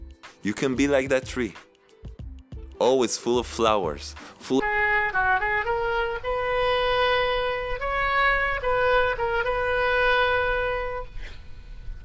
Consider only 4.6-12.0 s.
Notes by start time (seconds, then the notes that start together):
4.60 G#4
5.13 F#4
5.40 G#4
5.65 A#4
6.23 B4
7.79 C#5
8.62 B4
9.17 A#4
9.44 B4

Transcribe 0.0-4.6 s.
You can be like that tree always full of flowers, full